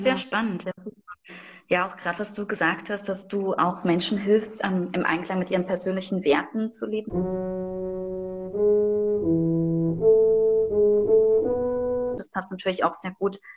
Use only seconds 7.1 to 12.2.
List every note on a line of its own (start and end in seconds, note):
7.12 8.52 F#3
8.52 9.22 G#3
9.22 9.95 E3
9.99 10.69 A3
10.69 11.05 G#3
11.06 11.42 A3
11.44 12.16 B3